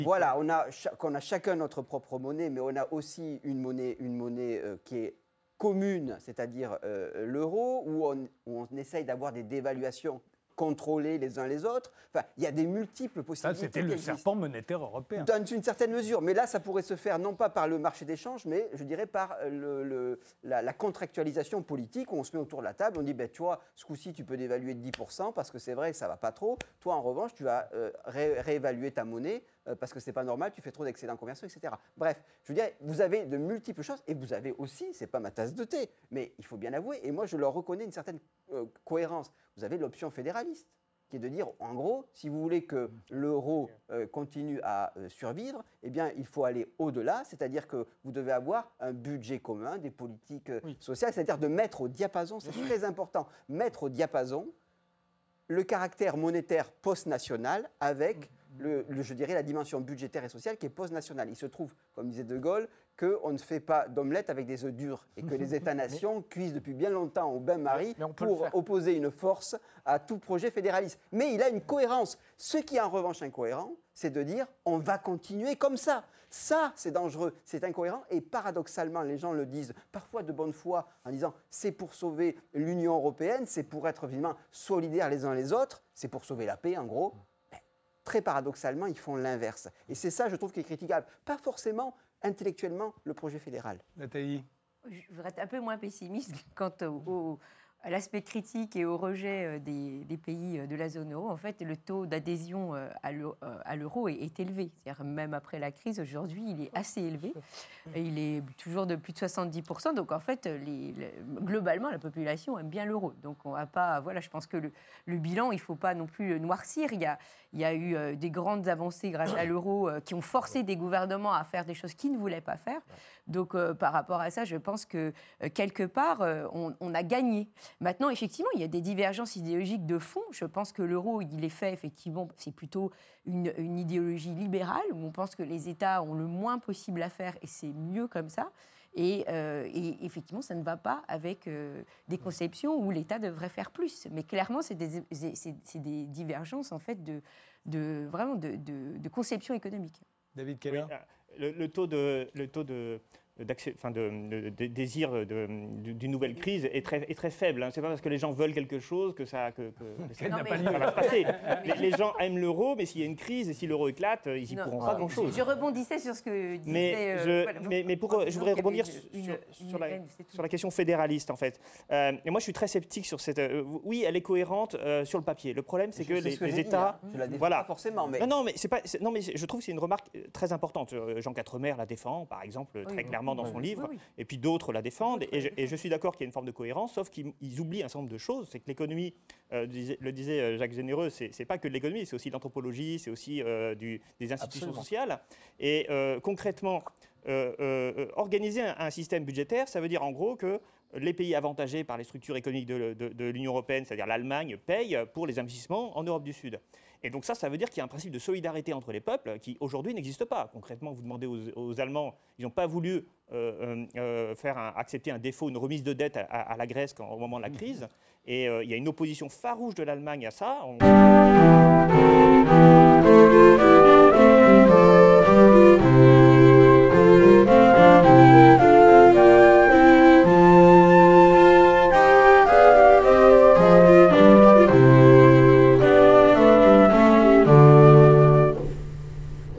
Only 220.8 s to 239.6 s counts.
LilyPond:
<<
  \new Staff \with { instrumentName = "flute" } { \time 4/4 \tempo 4 = 108 g'2 a'4 g'4 | c''4 d''4 e''4 d''4~ | d''4 c''2. | f''4 g''4 f''4 g''4~ |
g''4 a''2. | g''4 f''4 dis''8 d''8 dis''4 | d''4 c''2 d''4 | e''2 d''2 | }
  \new Staff \with { instrumentName = "horn" } { \time 4/4 d'4 e'4 fis'4 e'4~ | e'8 a'8 g'4 c''2 | b'4 g'2 a'8 ais'8 | c''4. ais'8 a'4 d''4 |
c''1~ | c''4 d''4 c''2 | b'4 g'2. | b'4 a'8 g'8 fis'2 | }
  \new Staff \with { instrumentName = "viola" } { \time 4/4 b2 c'4 b4 | a8 f'8 e'8 d'8 c'4 a'4 | g'8 f'8 e'2 f'4 | c'8 d'8 e'4 f'2 |
e'4 f'2. | g'4 gis'8 g'4. gis'8 f'8 | d'8 g'16 f'16 e'2 d'4~ | d'4 cis'4 a2 | }
  \new Staff \with { instrumentName = "double bass" } { \time 4/4 g4 e4 dis4 e4 | a4 b4 a8 g8 f4 | g4 c2 f8 g8 | a8 f8 c4 d'8 c'8 ais4 |
c'4 f2 f'4 | dis'4 b4 c'4 f4 | g4 c2 b4 | a8 g8 a4 d2 | }
>>